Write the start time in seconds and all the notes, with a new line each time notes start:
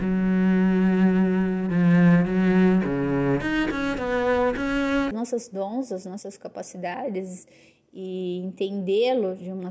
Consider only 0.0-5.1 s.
0.00 F#3
1.69 F3
2.25 F#3
2.84 C#3
3.41 D#4
3.70 C#4
3.97 B3
4.56 C#4